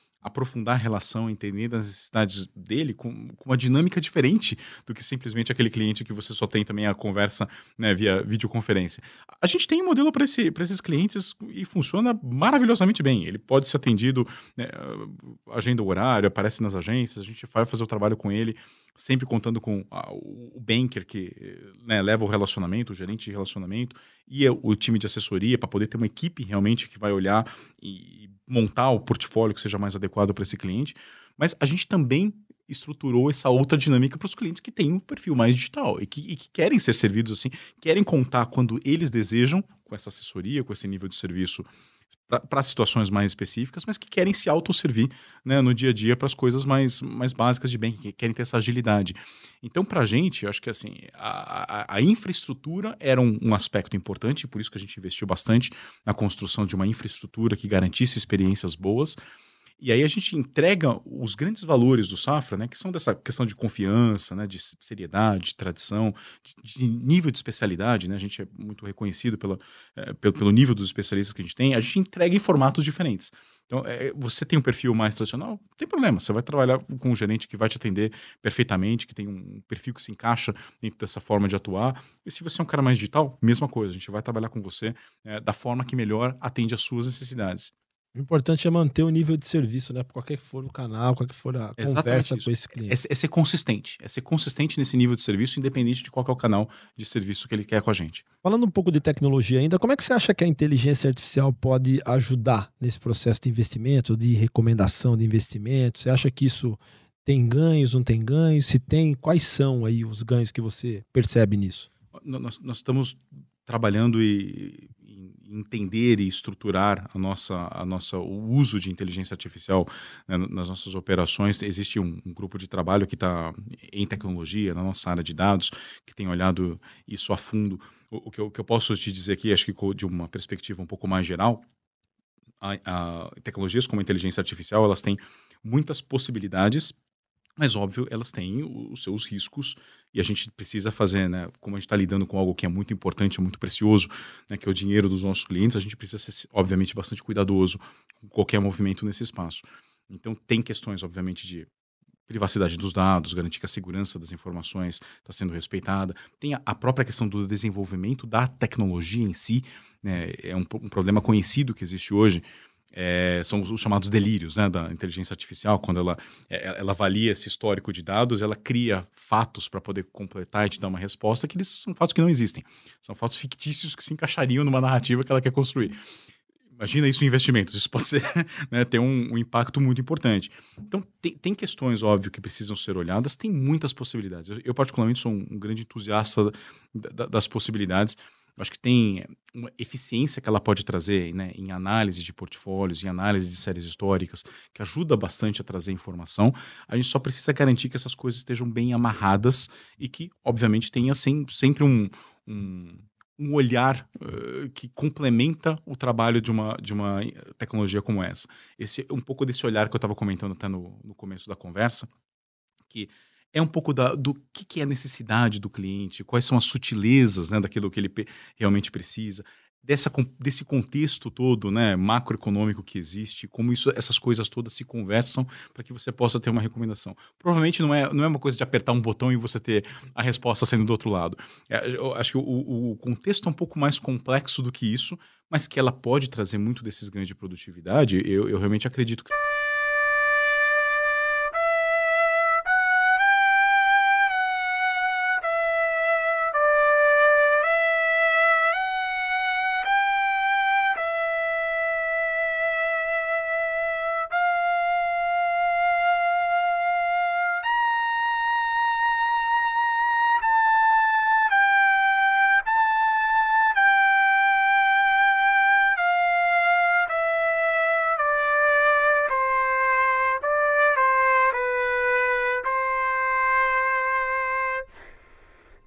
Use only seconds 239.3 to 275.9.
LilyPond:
\new Staff \with { instrumentName = "trumpet" } { \time 4/4 \tempo 4 = 54 d''2 e''4 fis''8 g''8~ | g''8 fis''4 e''4 d''4 e''8~ | e''8 fis''4 g''4 e''4.~ | e''4. f''2~ f''8~ |
f''8 ais''2~ ais''8 a''4 | g''4 a''4 g''2 | f''4 e''4 d''4 c''4 | d''8 c''8 b'4 c''2 | }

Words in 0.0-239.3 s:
aprofundar a relação, entender as necessidades dele com, com, uma dinâmica diferente do que simplesmente aquele cliente que você só tem também a conversa né, via videoconferência. A gente tem um modelo para esse, esses clientes e funciona maravilhosamente bem. Ele pode ser atendido, né, agenda o horário, aparece nas agências, a gente vai fazer o trabalho com ele, sempre contando com a, o banker que né, leva o relacionamento, o gerente de relacionamento e o time de assessoria para poder ter uma equipe realmente que vai olhar e montar o portfólio que seja mais adequado para esse cliente. Mas a gente também estruturou essa outra dinâmica para os clientes que têm um perfil mais digital e que, e que, querem ser servidos assim, querem contar quando eles desejam com essa assessoria, com esse nível de serviço para situações mais específicas, mas que querem se autosservir né, no dia a dia para as coisas mais, mais básicas de bem, que querem ter essa agilidade. Então, para a gente, acho que assim, a, a, a infraestrutura era um, um, aspecto importante, por isso que a gente investiu bastante na construção de uma infraestrutura que garantisse experiências boas. E aí a gente entrega os grandes valores do Safra, né, que são dessa questão de confiança, né, de seriedade, de tradição, de, de nível de especialidade, né, a gente é muito reconhecido pela, é, pelo, pelo, nível dos especialistas que a gente tem, a gente entrega em formatos diferentes. Então, é, você tem um perfil mais tradicional, não tem problema, você vai trabalhar com um gerente que vai te atender perfeitamente, que tem um perfil que se encaixa dentro dessa forma de atuar. E se você é um cara mais digital, mesma coisa, a gente vai trabalhar com você é, da forma que melhor atende às suas necessidades. O importante é manter o nível de serviço, né? Qualquer que for o canal, qualquer que for a Exatamente conversa isso. com esse cliente. É, é, ser consistente. É ser consistente nesse nível de serviço, independente de qual é o canal de serviço que ele quer com a gente. Falando um pouco de tecnologia ainda, como é que você acha que a inteligência artificial pode ajudar nesse processo de investimento, de recomendação de investimento? Você acha que isso tem ganhos, não tem ganhos? Se tem, quais são aí os ganhos que você percebe nisso? Nós, nós estamos trabalhando e entender e estruturar a nossa, a nossa, o uso de inteligência artificial né, nas nossas operações. Existe um, um grupo de trabalho que está em tecnologia, na nossa área de dados, que tem olhado isso a fundo. O, o, que, eu, o que eu posso te dizer aqui, acho que de uma perspectiva um pouco mais geral, a, a, tecnologias como a inteligência artificial, elas têm muitas possibilidades mas, óbvio, elas têm os seus riscos e a gente precisa fazer, né? Como a gente está lidando com algo que é muito importante, muito precioso, né, que é o dinheiro dos nossos clientes, a gente precisa ser, obviamente, bastante cuidadoso com qualquer movimento nesse espaço. Então, tem questões, obviamente, de privacidade dos dados, garantir que a segurança das informações está sendo respeitada. Tem a, própria questão do desenvolvimento da tecnologia em si, né? é um, um problema conhecido que existe hoje. É, são os, os, chamados delírios né, da inteligência artificial, quando ela, é, ela avalia esse histórico de dados, ela cria fatos para poder completar e te dar uma resposta, que eles são fatos que não existem. São fatos fictícios que se encaixariam numa narrativa que ela quer construir. Imagina isso em investimentos, isso pode ser, né, ter um, um, impacto muito importante. Então, tem, tem, questões, óbvio, que precisam ser olhadas, tem muitas possibilidades. Eu, eu particularmente, sou um, um grande entusiasta da, da, das possibilidades. Acho que tem uma eficiência que ela pode trazer né, em análise de portfólios, em análise de séries históricas, que ajuda bastante a trazer informação. A gente só precisa garantir que essas coisas estejam bem amarradas e que, obviamente, tenha sem, sempre um, um um olhar uh, que complementa o trabalho de uma, de uma tecnologia como essa. Esse um pouco desse olhar que eu estava comentando até no, no começo da conversa, que é um pouco da, do que, que, é a necessidade do cliente, quais são as sutilezas né, daquilo que ele realmente precisa dessa, desse contexto todo, né, macroeconômico que existe, como isso, essas coisas todas se conversam para que você possa ter uma recomendação. Provavelmente não é, não é uma coisa de apertar um botão e você ter a resposta saindo do outro lado. É, acho que o, o contexto é um pouco mais complexo do que isso, mas que ela pode trazer muito desses ganhos de produtividade, eu, eu realmente acredito que